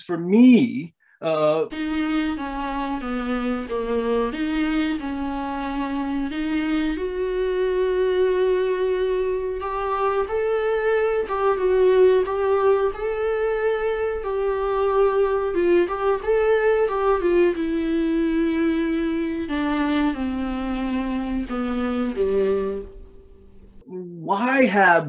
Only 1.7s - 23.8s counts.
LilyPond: \new Staff \with { instrumentName = "viola" } { \time 4/4 \tempo 4 = 91 dis'4 cis'4 b4 ais4 | dis'4 cis'2 dis'4 | fis'1 | g'4 a'4. g'8 fis'4 |
g'4 a'2 g'4~ | g'4 f'8 g'8 a'4 g'8 f'8 | e'2. d'4 | c'2 b4 g4 | }